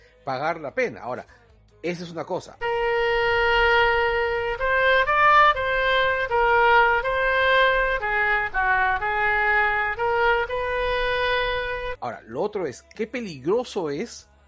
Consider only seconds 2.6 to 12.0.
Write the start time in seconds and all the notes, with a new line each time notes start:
2.61 A#4
4.59 C5
5.06 D5
5.54 C5
6.29 A#4
7.03 C5
8.00 G#4
8.53 F#4
9.00 G#4
9.97 A#4
10.48 B4